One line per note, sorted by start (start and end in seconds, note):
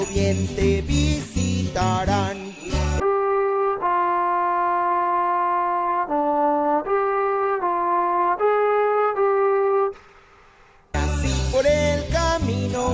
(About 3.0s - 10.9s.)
3.00 3.77 G4
3.80 6.07 F4
6.07 6.84 D4
6.85 7.60 G4
7.60 8.37 F4
8.39 9.15 G#4
9.15 9.92 G4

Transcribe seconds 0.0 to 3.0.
bien te visitarán. Y